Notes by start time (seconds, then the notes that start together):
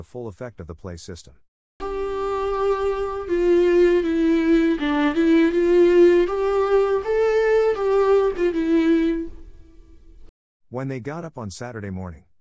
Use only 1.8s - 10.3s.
1.80 G4
3.28 F4
4.03 E4
4.79 D4
5.14 E4
5.52 F4
6.27 G4
7.04 A4
7.75 G4
8.37 F4
8.53 E4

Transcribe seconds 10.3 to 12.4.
When they got up on Saturday morning,